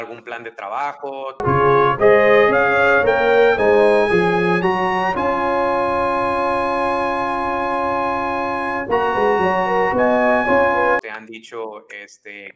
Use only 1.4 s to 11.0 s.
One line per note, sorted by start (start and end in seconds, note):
1.40 1.98 C#3
1.40 1.97 F4
1.40 1.93 G#4
1.40 1.99 C#5
1.98 2.48 G#3
1.98 3.03 G#4
1.98 2.48 C5
1.98 2.52 D#5
2.48 3.01 C#4
2.48 3.54 C#5
2.48 3.05 F5
3.03 3.56 A#3
3.03 3.56 A#4
3.03 3.58 G5
3.55 4.10 G#3
3.55 4.09 D#4
3.55 4.08 C5
3.55 4.62 G#5
4.08 4.61 F3
4.08 4.62 G#4
4.08 9.11 C#5
4.61 5.15 F#3
4.61 5.14 F#4
4.61 5.15 A#5
5.14 8.86 C#4
5.14 8.86 F4
5.14 8.88 G#5
8.88 9.15 A#3
8.88 10.47 F#4
8.88 9.96 A#5
9.11 9.38 G#3
9.11 9.38 B4
9.38 9.91 F#3
9.38 9.66 C#5
9.66 9.93 A#4
9.92 10.45 B3
9.92 10.44 D#5
9.92 10.99 G#5
10.44 10.99 C#4
10.44 10.99 F4
10.44 10.71 C#5
10.73 10.99 B4